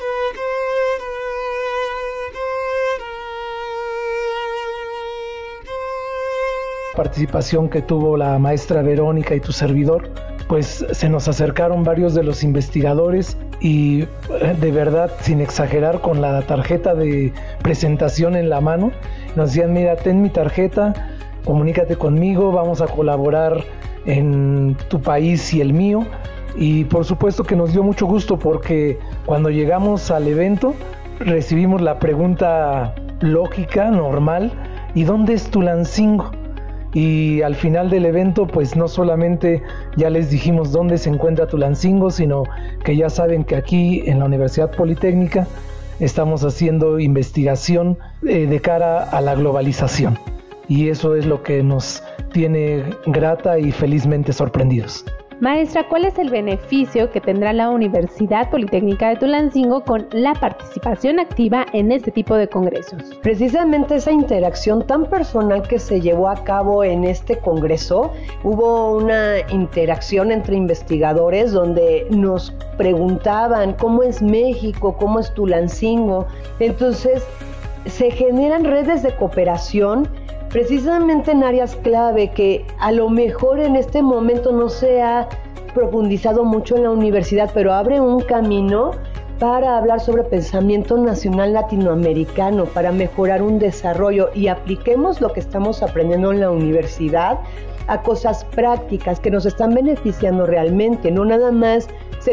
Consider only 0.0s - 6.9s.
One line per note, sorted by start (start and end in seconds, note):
0.00 0.33 B4
0.36 0.99 C5
0.99 2.31 B4
2.34 2.98 C5
2.98 5.62 A#4
5.66 6.94 C5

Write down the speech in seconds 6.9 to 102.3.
participación que tuvo la maestra Verónica y tu servidor, pues se nos acercaron varios de los investigadores y eh, de verdad, sin exagerar, con la tarjeta de presentación en la mano, nos decían, mira, ten mi tarjeta, comunícate conmigo, vamos a colaborar en tu país y el mío. Y por supuesto que nos dio mucho gusto porque cuando llegamos al evento recibimos la pregunta lógica, normal, ¿y dónde es Tulancingo? Y al final del evento, pues no solamente ya les dijimos dónde se encuentra Tulancingo, sino que ya saben que aquí en la Universidad Politécnica estamos haciendo investigación eh, de cara a la globalización. Y eso es lo que nos tiene grata y felizmente sorprendidos. Maestra, ¿cuál es el beneficio que tendrá la Universidad Politécnica de Tulancingo con la participación activa en este tipo de congresos? Precisamente esa interacción tan personal que se llevó a cabo en este congreso, hubo una interacción entre investigadores donde nos preguntaban cómo es México, cómo es Tulancingo. Entonces, se generan redes de cooperación precisamente en áreas clave que a lo mejor en este momento no se ha profundizado mucho en la universidad, pero abre un camino para hablar sobre pensamiento nacional latinoamericano, para mejorar un desarrollo y apliquemos lo que estamos aprendiendo en la universidad a cosas prácticas que nos están beneficiando realmente. No nada más se